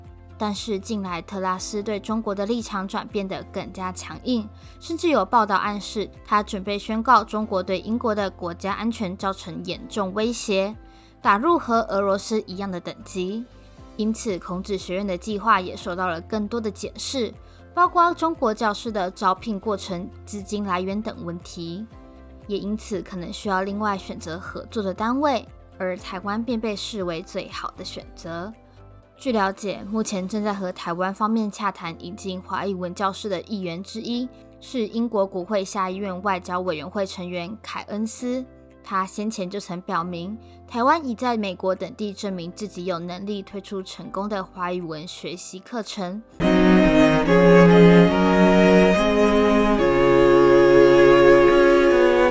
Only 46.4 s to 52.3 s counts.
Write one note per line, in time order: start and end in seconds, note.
46.40 46.85 F#3
46.40 47.24 C4
46.40 47.26 D#4
46.40 47.25 D#5
46.86 47.26 D#3
47.24 48.09 F3
47.24 48.93 C#4
47.24 48.11 G#4
47.24 47.68 C#5
47.70 49.78 D#5
48.09 48.94 F#3
48.09 48.95 A#4
48.95 49.79 G#3
48.95 49.79 C4
48.95 52.30 G#4
49.78 51.48 C#3
49.78 52.30 F4
49.78 52.30 C#5
51.50 51.91 C#4
51.91 52.30 B3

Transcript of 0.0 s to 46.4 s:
但是近来特拉斯对中国的立场转变得更加强硬，甚至有报道暗示他准备宣告中国对英国的国家安全造成严重威胁，打入和俄罗斯一样的等级。因此，孔子学院的计划也受到了更多的检视，包括中国教师的招聘过程、资金来源等问题，也因此可能需要另外选择合作的单位，而台湾便被视为最好的选择。据了解，目前正在和台湾方面洽谈引进华裔文教师的议员之一，是英国国会下议院外交委员会成员凯恩斯。他先前就曾表明，台湾已在美国等地证明自己有能力推出成功的华语文学习课程，